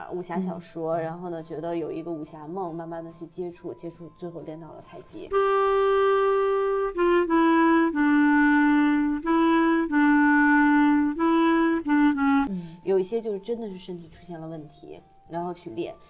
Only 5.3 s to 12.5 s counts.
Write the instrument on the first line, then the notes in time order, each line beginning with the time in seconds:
clarinet
5.31 G4
6.95 F4
7.26 E4
7.91 D4
9.22 E4
9.87 D4
11.15 E4
11.85 D4
12.13 C#4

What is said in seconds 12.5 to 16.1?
嗯，有一些就是真的是身体出现了问题，然后去练。